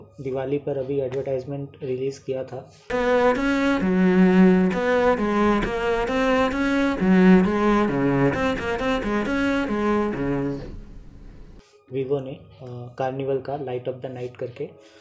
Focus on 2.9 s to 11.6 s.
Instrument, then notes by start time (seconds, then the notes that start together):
cello
2.90 B3
3.36 C#4
3.80 F#3
4.73 B3
5.17 G#3
5.64 A#3
6.07 C4
6.52 C#4
6.99 F#3
7.44 G#3
7.88 C#3
8.34 C4
8.58 A#3
8.79 C4
9.03 G#3
9.25 C#4
9.68 G#3
10.14 C#3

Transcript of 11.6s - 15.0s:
वीवो ने कार्निवल का लाइट ऑफ़ द नाइट करके,